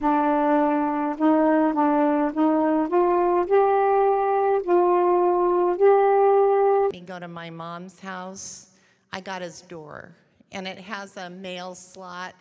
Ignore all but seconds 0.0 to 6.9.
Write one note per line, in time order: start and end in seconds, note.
0.00 1.15 D4
1.18 1.73 D#4
1.73 2.31 D4
2.33 2.88 D#4
2.88 3.46 F4
3.46 4.62 G4
4.63 5.76 F4
5.76 6.91 G4